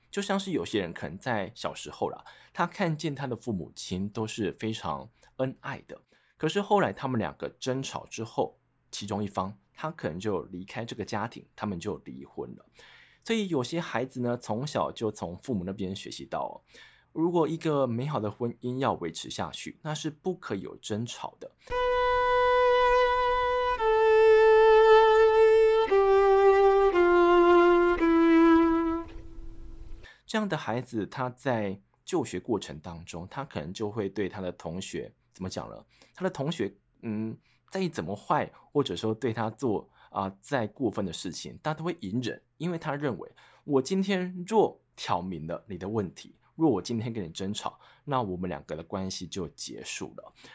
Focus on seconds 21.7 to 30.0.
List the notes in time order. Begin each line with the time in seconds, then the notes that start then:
21.70 B4
23.77 A4
25.89 G4
26.92 F4
27.99 E4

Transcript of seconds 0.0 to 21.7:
就像是有些人可能在小时候啦，他看见他的父母亲都是非常恩爱的，可是后来他们两个争吵之后，其中一方他可能就离开这个家庭，他们就离婚了。所以有些孩子呢，从小就从父母那边学习到，如果一个美好的婚姻要维持下去，那是不可以有争吵的。